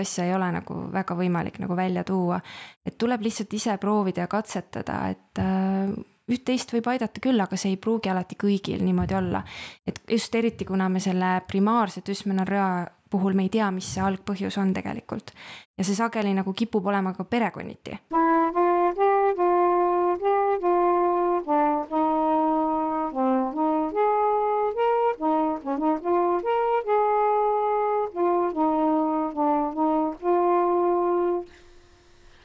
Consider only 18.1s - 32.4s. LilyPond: \new Staff \with { instrumentName = "saxophone" } { \time 4/4 \tempo 4 = 144 e'4 f'4 g'4 f'4~ | f'4 g'4 f'2 | d'4 dis'2. | c'4 dis'4 gis'2 |
ais'4 dis'4 cis'8 dis'8 f'4 | ais'4 gis'2. | f'4 dis'2 d'4 | dis'4 f'2. | }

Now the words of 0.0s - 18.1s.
asja ei ole nagu väga võimalik nagu välja tuua. et tuleb lihtsalt ise proovida ja katsetada, et äh, üht-teist võib aidata küll, aga see ei pruugi alati kõigil niimoodi olla. et just eriti, kuna me selle primaarse düsmenorrea puhul me ei tea, mis see algpõhjus on tegelikult. ja see sageli nagu kipub olema ka perekonniti,